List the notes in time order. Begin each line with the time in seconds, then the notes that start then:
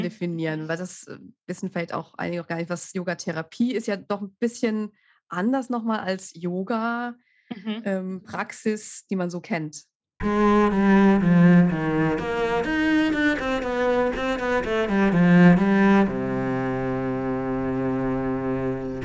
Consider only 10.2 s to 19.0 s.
10.22 G#3
10.71 G3
11.21 F3
11.70 D#3
12.19 A#3
12.64 D#4
13.13 D4
13.39 C4
13.62 B3
14.16 C4
14.39 B3
14.64 A3
14.89 G3
15.12 F3
15.57 G3
16.07 C3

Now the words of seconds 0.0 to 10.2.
definieren, weil das äh, wissen vielleicht auch einige auch gar nicht, was Yoga-Therapie ist ja doch ein bisschen anders nochmal als Yoga mhm. ähm, Praxis, die man so kennt.